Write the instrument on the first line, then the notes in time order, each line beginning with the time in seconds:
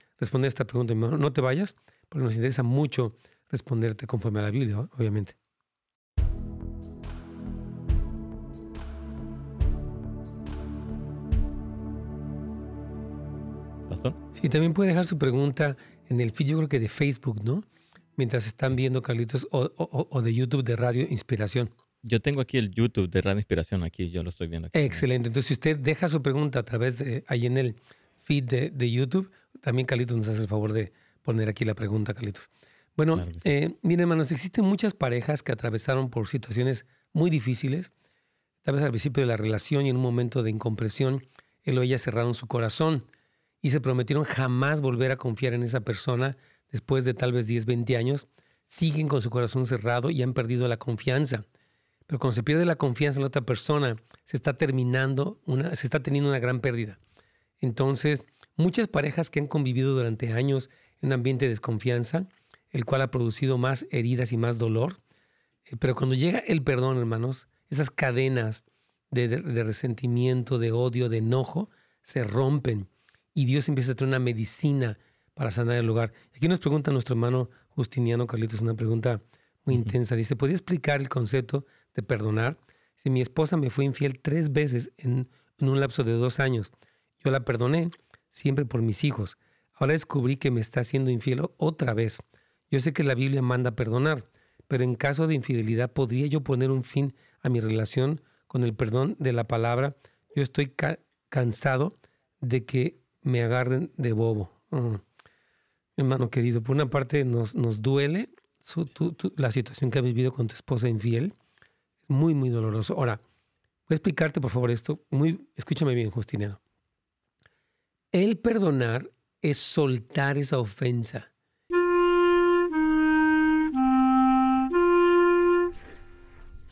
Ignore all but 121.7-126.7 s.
clarinet
121.70 F4
122.69 D#4
123.71 C4
124.70 F4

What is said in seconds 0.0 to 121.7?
responder esta pregunta. No te vayas, porque nos interesa mucho responderte conforme a la Biblia, obviamente. Pastor. Sí, también puede dejar su pregunta en el feed, yo creo que de Facebook, ¿no? Mientras están viendo, Carlitos, o, de YouTube de Radio Inspiración. Yo tengo aquí el YouTube de Radio Inspiración, aquí yo lo estoy viendo. Aquí. Excelente. Entonces, si usted deja su pregunta a través de ahí en el feed de, YouTube, también Carlitos nos hace el favor de poner aquí la pregunta, Carlitos. Bueno, eh, miren, hermanos, existen muchas parejas que atravesaron por situaciones muy difíciles. Tal vez al principio de la relación y en un momento de incompresión, él o ella cerraron su corazón y se prometieron jamás volver a confiar en esa persona después de tal vez 10, 20 años. Siguen con su corazón cerrado y han perdido la confianza. Pero cuando se pierde la confianza en la otra persona, se está terminando, una, se está teniendo una gran pérdida. Entonces, muchas parejas que han convivido durante años en un ambiente de desconfianza, el cual ha producido más heridas y más dolor, eh, pero cuando llega el perdón, hermanos, esas cadenas de, resentimiento, de odio, de enojo, se rompen y Dios empieza a tener una medicina para sanar el lugar. Aquí nos pregunta nuestro hermano Justiniano Carlitos una pregunta muy intensa. Dice, ¿podría explicar el concepto de perdonar? Si mi esposa me fue infiel tres veces en, en un lapso de dos años, yo la perdoné siempre por mis hijos. Ahora descubrí que me está haciendo infiel otra vez. Yo sé que la Biblia manda perdonar, pero en caso de infidelidad, ¿podría yo poner un fin a mi relación con el perdón de la palabra? Yo estoy cansado de que me agarren de bobo. Mm. Hermano querido, por una parte nos, nos duele la situación que has vivido con tu esposa infiel. Es muy, muy doloroso. Ahora, voy a explicarte por favor esto. Muy, escúchame bien, Justiniano. El perdonar es soltar esa ofensa,